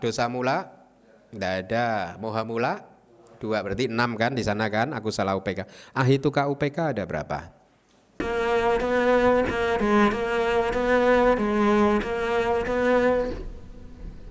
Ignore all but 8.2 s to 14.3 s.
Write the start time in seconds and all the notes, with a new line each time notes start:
8.20 A#3
8.80 B3
9.49 A#3
9.79 G#3
10.11 A#3
10.73 B3
11.37 G#3
12.02 A#3
12.66 B3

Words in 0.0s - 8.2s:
Dosa mula? Tidak ada. Moha mula? Dua. Berarti enam kan di sana kan? Aku salah UPK. Ahituka UPK ada berapa?